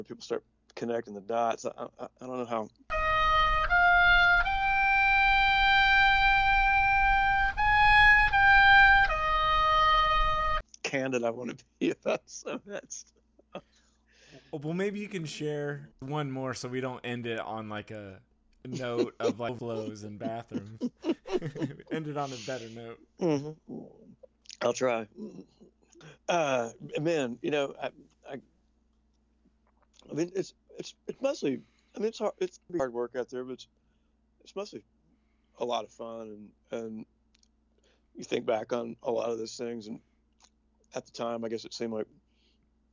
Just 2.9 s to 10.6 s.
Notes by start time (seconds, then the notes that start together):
2.90 D#5
3.69 F5
4.44 G5
7.57 G#5
8.32 G5
9.08 D#5